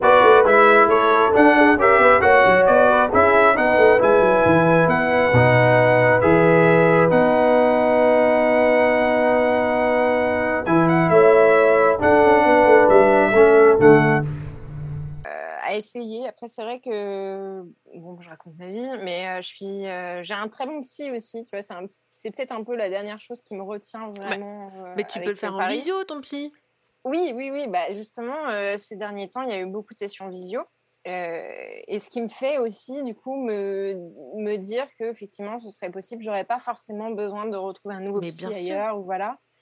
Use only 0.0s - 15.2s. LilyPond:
<<
  \new Staff \with { instrumentName = "trumpet" } { \time 4/4 \tempo 4 = 135 d''4 e''4 cis''4 fis''4 | e''4 fis''4 d''4 e''4 | fis''4 gis''2 fis''4~ | fis''2 e''2 |
fis''1~ | fis''1 | gis''8 fis''8 e''2 fis''4~ | fis''4 e''2 fis''4 | }
  \new Staff \with { instrumentName = "horn" } { \time 4/4 b'2 a'4. gis'8 | ais'8 b'8 cis''4. b'8 gis'4 | b'1~ | b'1~ |
b'1~ | b'1~ | b'4 cis''2 a'4 | b'2 a'2 | }
  \new Staff \with { instrumentName = "trombone" } { \time 4/4 fis'4 e'2 d'4 | g'4 fis'2 e'4 | dis'4 e'2. | dis'2 gis'2 |
dis'1~ | dis'1 | e'2. d'4~ | d'2 cis'4 a4 | }
  \new Staff \with { instrumentName = "tuba" } { \time 4/4 b8 a8 gis4 a4 d'4 | cis'8 b8 ais8 fis8 b4 cis'4 | b8 a8 gis8 fis8 e4 b4 | b,2 e2 |
b1~ | b1 | e4 a2 d'8 cis'8 | b8 a8 g4 a4 d4 | }
>>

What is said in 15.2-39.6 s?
à essayer. Après, c'est vrai que bon, je raconte ma vie, mais euh, je suis, euh, j'ai un très bon psy aussi. Tu vois, c'est un- c'est peut-être un peu la dernière chose qui me retient vraiment. euh, Mais tu peux le faire en visio ton psy? Oui, oui, oui. Bah, justement, ces derniers temps, il y a eu beaucoup de sessions visio. Et ce qui me fait aussi, du coup, me, me dire que effectivement, ce serait possible. J'aurais pas forcément besoin de retrouver un nouveau Mais psy ailleurs ou voilà.